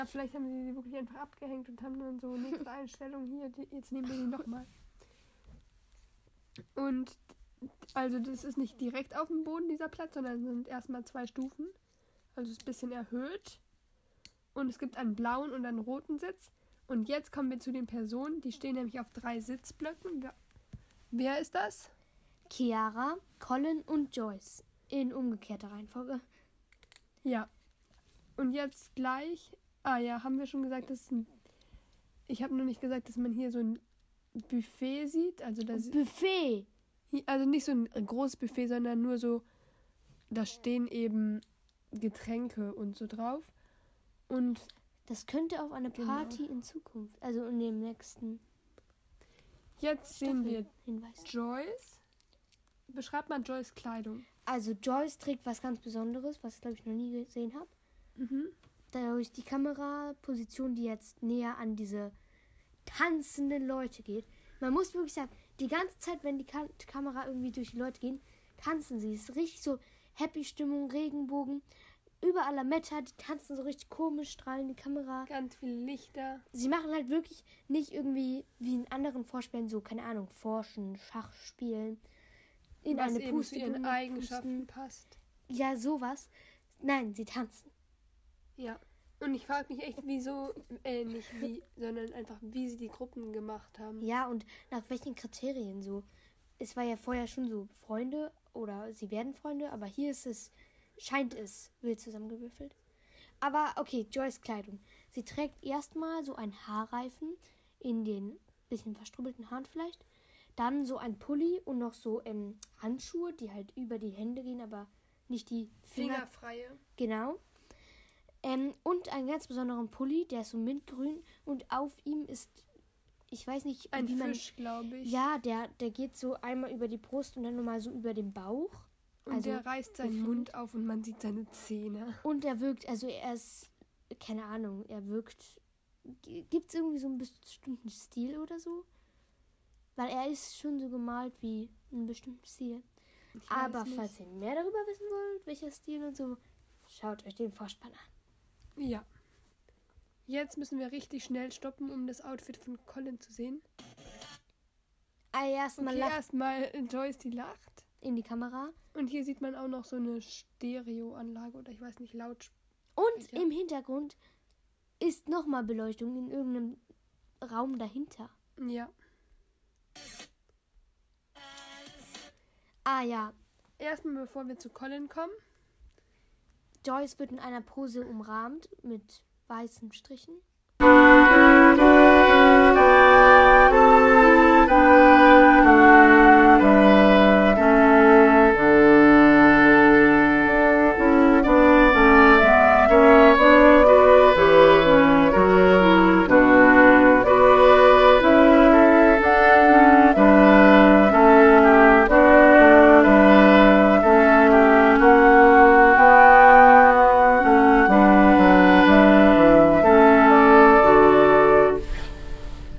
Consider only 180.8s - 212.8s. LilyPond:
<<
  \new Staff \with { instrumentName = "flute" } { \time 4/4 \tempo 4 = 62 b'4 fis''4 g''4 a''4 | g''4 fis''4 e''2 | fis''1 | e''4 d''4 cis''2 |
b'4 d''4 e''4 fis''4 | e''2 d''4 e''4~ | e''4 fis''4 g''4 fis''4~ | fis''4 e''4. d''4. | }
  \new Staff \with { instrumentName = "oboe" } { \time 4/4 fis'4 b'4 d''4 a'4 | b'4 fis'4 b'4 a'4~ | a'2. d''4~ | d''8 cis''4 b'4. ais'4 |
fis'4 b'4. a'4. | b'4 a'8 g'8 fis'4 b'4 | a'8 g'8 fis'2. | b'2 a'2 | }
  \new Staff \with { instrumentName = "clarinet" } { \time 4/4 d'8 e'8 fis'2~ fis'8 e'8 | d'2. cis'4 | d'2~ d'8 e'8 d'8 cis'8 | b8 cis'8 d'8 fis'8 g'8 cis'8 fis'8 e'8 |
d'4 fis'4 e'4 d'8 cis'8 | d'4 cis'4 d'2 | cis'2 b4. cis'8 | d'2 cis'4 fis'4 | }
  \new Staff \with { instrumentName = "bassoon" } { \time 4/4 b8 cis'8 d'8 cis'8 b4 c'4 | b4 a4 g4 a4 | d2 d'8 cis'8 b8 a8 | gis8 ais8 b4 e4 fis4 |
b,4 b4 cis'4 d'4 | g4 a4 b8 a8 g4 | a4 ais4 b4. a8 | g8 fis8 g8 e8 a4 d4 | }
>>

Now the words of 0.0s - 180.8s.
Ja, vielleicht haben sie die wirklich einfach abgehängt und haben dann so nächste Einstellung hier. Die, jetzt nehmen wir die nochmal. Und also das ist nicht direkt auf dem Boden dieser Platz, sondern sind erstmal zwei Stufen. Also es ist ein bisschen erhöht. Und es gibt einen blauen und einen roten Sitz. Und jetzt kommen wir zu den Personen. Die stehen nämlich auf drei Sitzblöcken. Wer, wer ist das? Chiara, Colin und Joyce. In umgekehrter Reihenfolge. Ja. Und jetzt gleich. Ah ja, haben wir schon gesagt, das ist ein Ich habe nur nicht gesagt, dass man hier so ein Buffet sieht. Also, das, Buffet. also nicht so ein großes Buffet, sondern nur so, da stehen eben Getränke und so drauf. Und Das könnte auf eine Genau. Party in Zukunft, also in dem nächsten jetzt sehen wir Hinweis. Joyce. Beschreibt mal Joyce Kleidung. Also Joyce trägt was ganz Besonderes, was ich glaube ich noch nie gesehen habe. Mhm. Dadurch die Kameraposition, die jetzt näher an diese tanzenden Leute geht. Man muss wirklich sagen, die ganze Zeit, wenn die Ka Kamera irgendwie durch die Leute gehen, tanzen sie. Es ist richtig so Happy Stimmung, Regenbogen. Überall Lametta, die tanzen so richtig komisch, strahlen die Kamera. Ganz viele Lichter. Sie machen halt wirklich nicht irgendwie wie in anderen Vorspielen so, keine Ahnung, forschen, Schach spielen. In was eine Puste zu ihren pusten. Eigenschaften passt. Ja, sowas. Nein, sie tanzen. Ja. Und ich frage mich echt, wieso, äh, nicht wie, sondern einfach, wie sie die Gruppen gemacht haben. Ja, und nach welchen Kriterien so? Es war ja vorher schon so Freunde oder sie werden Freunde, aber hier ist es, scheint es wild zusammengewürfelt. Aber okay, Joyce Kleidung. Sie trägt erstmal so einen Haarreifen in den bisschen verstrubbelten Haaren vielleicht. Dann so ein Pulli und noch so ähm, Handschuhe, die halt über die Hände gehen, aber nicht die Finger. Fingerfreie. Genau. Ähm, und einen ganz besonderen Pulli, der ist so mintgrün und auf ihm ist, ich weiß nicht, Ein wie man. Fisch, glaube ich. Ja, der, der geht so einmal über die Brust und dann nochmal so über den Bauch. Und also der reißt seinen gefühlt. Mund auf und man sieht seine Zähne. Und er wirkt, also er ist, keine Ahnung, er wirkt. Gibt es irgendwie so einen bestimmten Stil oder so? Weil er ist schon so gemalt wie einen bestimmten Stil. Ich Aber falls ihr mehr darüber wissen wollt, welcher Stil und so, schaut euch den Vorspann an. Ja. Jetzt müssen wir richtig schnell stoppen, um das Outfit von Colin zu sehen. Ah, erstmal Okay, lacht erstmal Joyce, die lacht. in die Kamera. Und hier sieht man auch noch so eine Stereoanlage oder ich weiß nicht, laut. Und im Hintergrund ist nochmal Beleuchtung in irgendeinem Raum dahinter. Ja. Ah ja, Erstmal, bevor wir zu Colin kommen. Joyce wird in einer Pose umrahmt mit weißen Strichen.